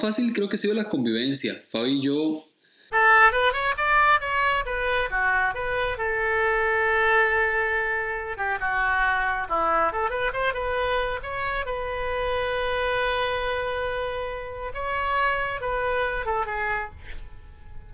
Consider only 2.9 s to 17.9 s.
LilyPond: \new Staff \with { instrumentName = "oboe" } { \time 4/4 \tempo 4 = 137 a'4 b'8 cis''8 d''4 cis''4 | b'4 fis'4 b'4 a'4~ | a'1~ | a'8 g'8 fis'2 e'4 |
a'8 b'8 c''8 b'4. cis''4 | b'1~ | b'2. cis''4~ | cis''4 b'4. a'8 gis'4 | }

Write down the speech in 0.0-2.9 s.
fácil creo que ha sido la convivencia. Fabi y yo,